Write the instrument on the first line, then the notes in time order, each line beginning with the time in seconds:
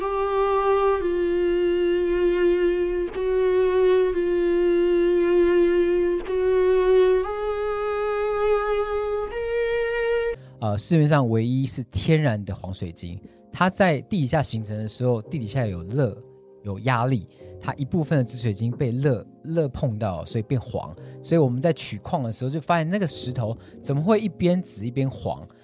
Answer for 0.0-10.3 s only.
viola
0.00 G4
1.01 F4
3.15 F#4
4.13 F4
6.26 F#4
7.23 G#4
9.31 A#4